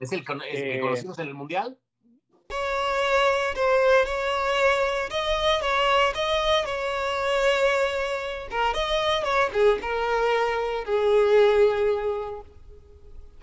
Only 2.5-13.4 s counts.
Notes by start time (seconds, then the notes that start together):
2.50 C#5
3.55 C5
4.05 C#5
5.10 D#5
5.61 C#5
6.14 D#5
6.65 C#5
8.50 A#4
8.73 D#5
9.23 C#5
9.52 G#4
9.82 A#4
10.84 G#4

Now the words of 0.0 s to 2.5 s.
¿Es el, es el que Eh, conocimos en el Mundial?